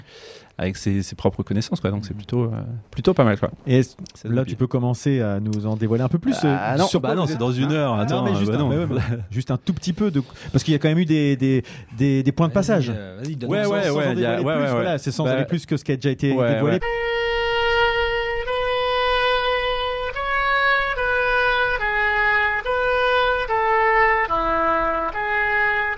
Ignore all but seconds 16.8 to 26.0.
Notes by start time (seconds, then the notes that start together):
16.81 A#4
18.46 B4
20.14 C#5
20.96 B4
21.79 G#4
22.64 B4
23.48 A4
24.28 E4
25.13 G#4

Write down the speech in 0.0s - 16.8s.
avec ses, ses propres connaissances, quoi. Donc c'est plutôt euh, plutôt pas mal, quoi. Et là, tu peux commencer à nous en dévoiler un peu plus. Ah euh, non, sur bah quoi non, vous c'est dans une heure, Ah, attends, non, mais juste, bah un, non. mais ouais, mais juste un tout petit peu de parce qu'il y a quand même eu des des, des, des points de passage. euh, vas-y, donne-nous Ouais, sans- ouais, ouais, voilà, c'est sans Bah, aller plus que ce qui a déjà été ouais, dévoilé ouais.